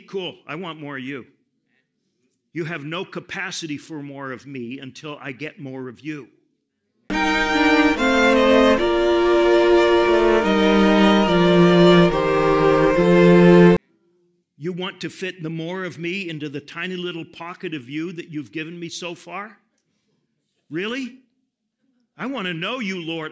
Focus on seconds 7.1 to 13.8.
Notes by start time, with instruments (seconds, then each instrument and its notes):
7.10 cello D#4, viola D#4, violin A#4 G5
7.52 viola D4
7.94 cello A3, viola C4, violin C5 F5
8.35 violin D#5
8.77 cello A#3, viola F4, violin A#4 D5
10.06 cello A3
10.41 cello G3, viola D#4, violin D#5
11.26 cello F3, viola F4, violin D5
12.11 cello D#3, viola G4, violin C5
12.95 cello F3, viola F4, violin A4